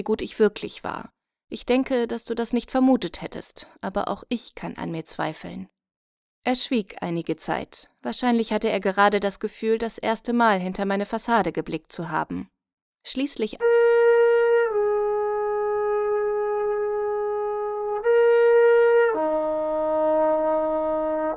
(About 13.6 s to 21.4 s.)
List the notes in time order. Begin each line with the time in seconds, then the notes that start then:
13.60 A#4
14.71 G#4
18.03 A#4
19.14 D#4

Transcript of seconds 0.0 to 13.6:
gut ich wirklich war. Ich denke, dass du das nicht vermutet hättest, aber auch ich kann an mir zweifeln. Er schwieg einige Zeit. Wahrscheinlich hatte er gerade das Gefühl, das erste Mal hinter meine Fassade geblickt zu haben. Schließlich